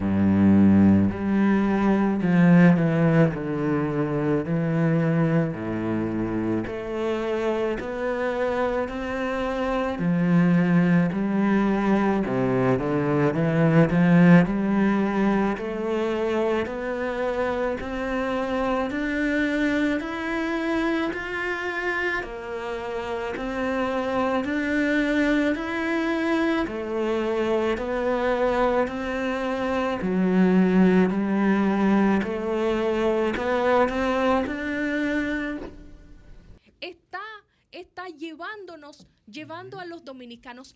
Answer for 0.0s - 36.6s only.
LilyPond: \new Staff \with { instrumentName = "cello" } { \time 4/4 \tempo 4 = 54 g,4 g4 f8 e8 d4 | e4 a,4 a4 b4 | c'4 f4 g4 c8 d8 | e8 f8 g4 a4 b4 |
c'4 d'4 e'4 f'4 | ais4 c'4 d'4 e'4 | a4 b4 c'4 fis4 | g4 a4 b8 c'8 d'4 | }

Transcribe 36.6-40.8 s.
Está, está llevándonos, llevando a los dominicanos